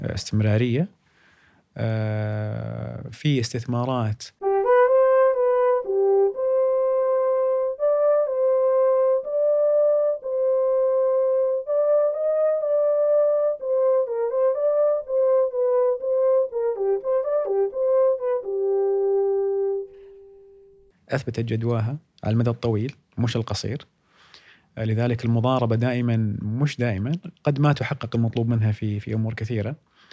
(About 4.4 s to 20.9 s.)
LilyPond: \new Staff \with { instrumentName = "horn" } { \time 4/4 \tempo 4 = 124 g'8 b'8 c''4 b'4 g'4 | c''2. d''4 | c''2 d''2 | c''2. d''4 |
dis''4 d''2 c''4 | ais'8 c''8 d''4 c''4 b'4 | c''4 ais'8 g'8 c''8 d''8 g'8 c''8~ | c''8 b'8 g'2. | }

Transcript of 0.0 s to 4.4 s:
استمرارية آه، في استثمارات